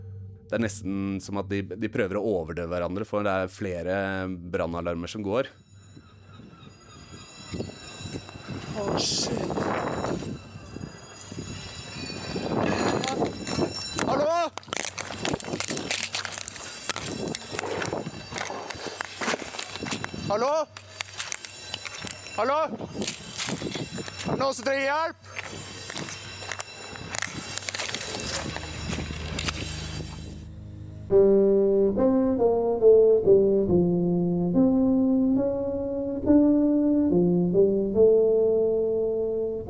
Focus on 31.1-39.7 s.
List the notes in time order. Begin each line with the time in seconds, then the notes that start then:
31.10 G3
31.96 C4
32.38 A#3
32.79 A3
33.25 G3
33.68 F3
34.54 C4
35.36 C#4
36.25 D4
37.10 F3
37.53 G3
37.94 A3